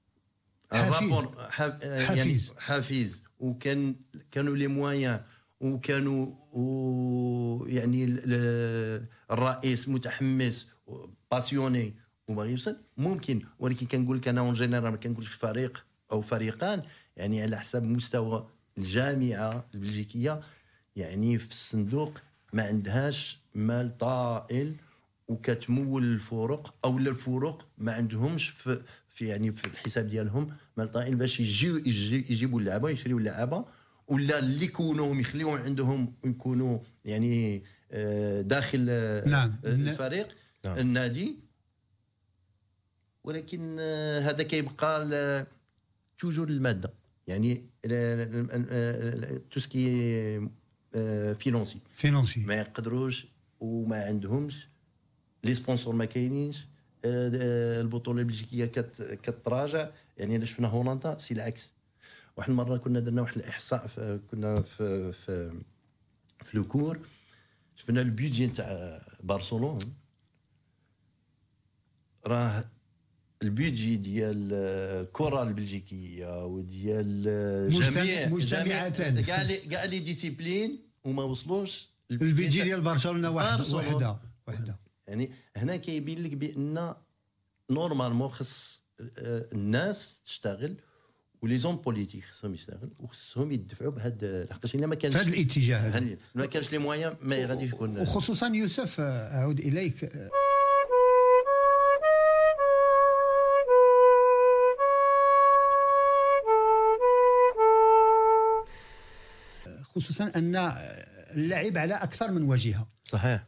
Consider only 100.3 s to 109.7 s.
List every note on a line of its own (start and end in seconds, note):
100.30 100.86 C#5
100.88 101.43 B4
101.43 101.98 C#5
102.00 102.55 D#5
102.55 103.65 C#5
103.65 104.76 B4
104.76 106.42 C#5
106.42 106.97 A4
106.97 107.53 B4
107.54 108.65 A4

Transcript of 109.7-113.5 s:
خصوصا أن اللعب على أكثر من واجهه صحيح.